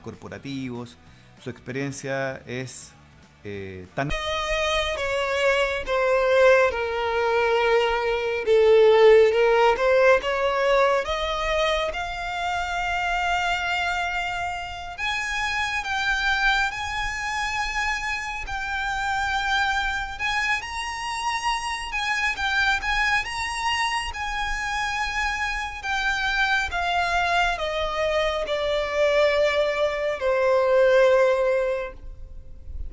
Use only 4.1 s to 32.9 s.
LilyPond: \new Staff \with { instrumentName = "violin" } { \time 4/4 \tempo 4 = 69 dis''4 cis''4 c''4 ais'4~ | ais'4 a'4 ais'8 c''8 cis''4 | dis''4 f''2.~ | f''8 gis''4 g''4 gis''4.~ |
gis''8 g''2 gis''8 ais''4~ | ais''8 gis''8 g''8 gis''8 ais''4 gis''4~ | gis''4 g''4 f''4 dis''4 | d''2 c''2 | }